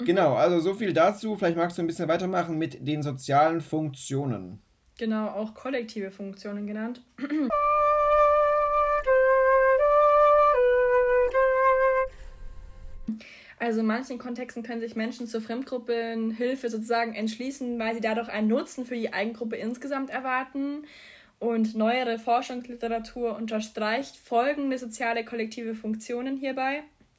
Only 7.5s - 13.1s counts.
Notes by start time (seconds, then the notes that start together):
7.50 D5
9.05 C5
9.78 D5
10.53 B4
11.32 C5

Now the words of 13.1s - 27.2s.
Also in manchen Kontexten können sich Menschen zur Fremdgruppenhilfe sozusagen entschließen, weil sie dadurch einen Nutzen für die Eigengruppe insgesamt erwarten. Und neuere Forschungsliteratur unterstreicht folgende soziale kollektive Funktionen hierbei.